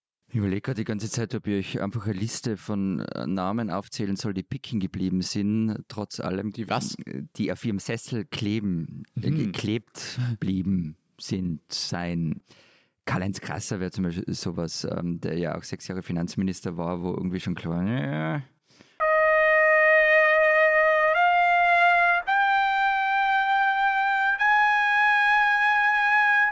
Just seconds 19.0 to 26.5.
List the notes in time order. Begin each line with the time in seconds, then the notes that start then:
19.00 D#5
21.14 F5
22.26 G5
24.38 G#5